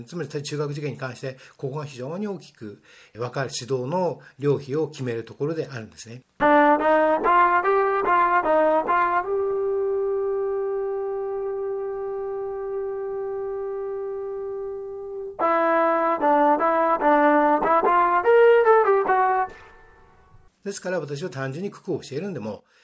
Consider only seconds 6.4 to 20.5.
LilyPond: \new Staff \with { instrumentName = "trombone" } { \time 4/4 \tempo 4 = 147 d'4 dis'4 f'4 g'4 | f'4 dis'4 f'4 g'4~ | g'1~ | g'1~ |
g'1~ | g'2 e'2 | d'4 e'4 d'4. e'8 | f'4 ais'4 a'8 g'8 fis'4 | }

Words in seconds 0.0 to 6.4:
つまり、中学受験に関して、ここが非常に大きく分かる指導の量費を決めるところであるんですね。